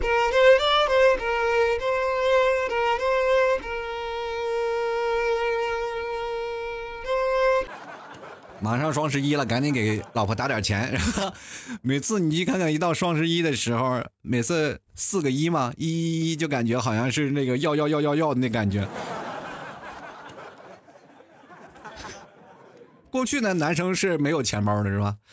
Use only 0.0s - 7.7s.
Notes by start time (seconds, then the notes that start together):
0.02 A#4
0.31 C5
0.58 D5
0.87 C5
1.18 A#4
1.79 C5
2.68 A#4
2.98 C5
3.62 A#4
7.04 C5